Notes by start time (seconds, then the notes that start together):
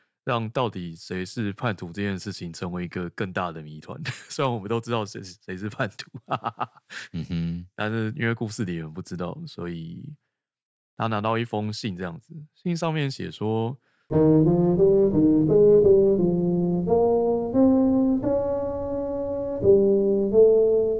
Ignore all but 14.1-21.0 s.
14.11 D#3
14.44 F3
14.77 G3
15.13 D#3
15.49 G#3
15.83 G3
16.18 F3
16.86 A#3
17.53 C4
18.23 C#4
19.62 G3
20.31 A3